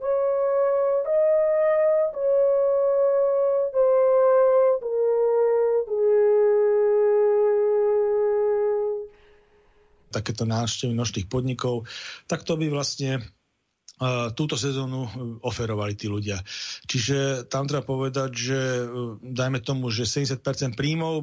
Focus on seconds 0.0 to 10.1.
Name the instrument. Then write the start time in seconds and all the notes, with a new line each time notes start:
horn
0.00 C#5
1.05 D#5
2.13 C#5
3.73 C5
4.82 A#4
5.87 G#4